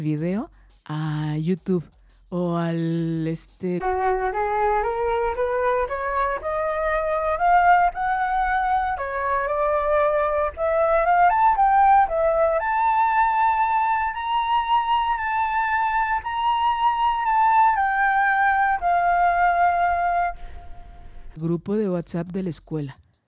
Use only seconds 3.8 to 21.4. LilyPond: \new Staff \with { instrumentName = "flute" } { \time 4/4 \tempo 4 = 116 fis'4 gis'4 ais'4 b'4 | cis''4 dis''2 f''4 | fis''2 cis''4 d''4~ | d''4 e''4 f''8 a''8 g''4 |
e''4 a''2. | ais''2 a''2 | ais''2 a''4 g''4~ | g''4 f''2. | }